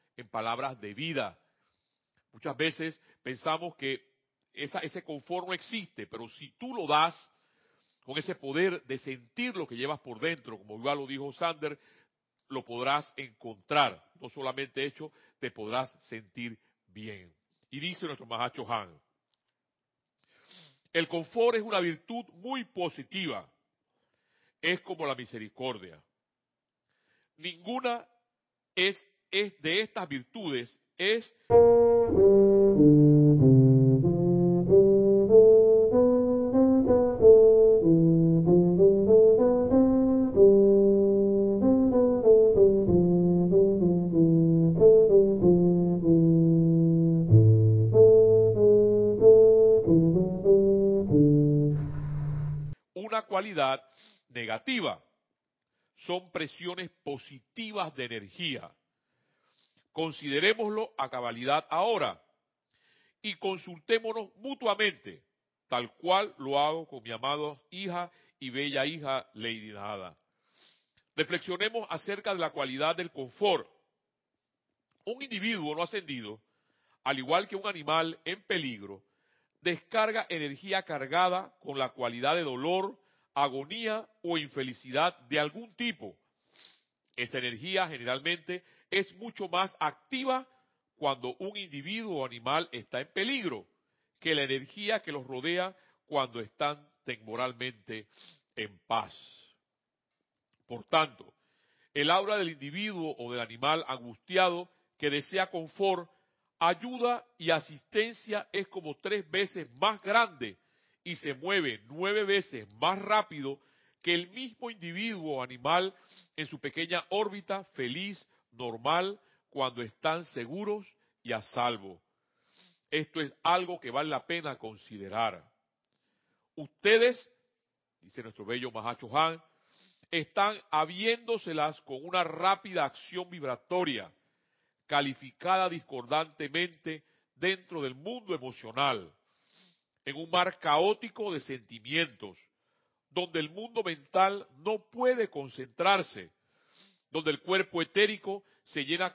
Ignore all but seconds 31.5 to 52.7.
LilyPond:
\new Staff \with { instrumentName = "tuba" } { \time 4/4 \tempo 4 = 95 ais4 g4 d4 c4 | f4 g4 a4 b4 | c'8 b8 a4 e4 f8 g8 | a8 b8 c'4 g2 |
c'8 b8 a8 g8 f4 g8 f8 | e4 a8 g8 f4 e4~ | e4 a,4 a4 gis4 | a4 e8 fis8 g4 d4 | }